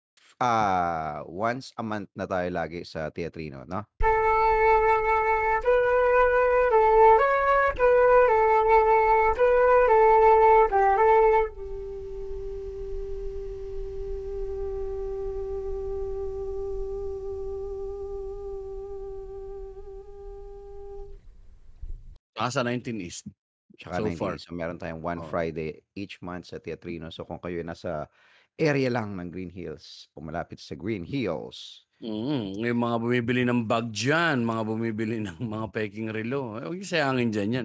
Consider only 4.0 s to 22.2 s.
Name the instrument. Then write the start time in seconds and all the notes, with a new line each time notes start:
flute
4.01 A4
5.63 B4
6.70 A4
7.18 C#5
7.77 B4
8.28 A4
9.37 B4
9.88 A4
10.70 G4
10.96 A4
11.49 G4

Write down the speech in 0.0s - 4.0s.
uh, once a month na tayo lagi sa Teatrino, no?